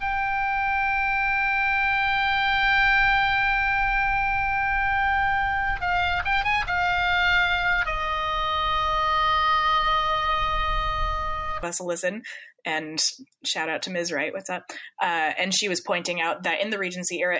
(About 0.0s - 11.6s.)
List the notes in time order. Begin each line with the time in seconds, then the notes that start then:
0.00 G5
5.81 F5
6.25 G5
6.44 G#5
6.67 F5
7.85 D#5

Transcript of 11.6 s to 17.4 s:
us a listen, and shout out to Ms. Wright, what's up? Uh, and she was pointing out that in the Regency era,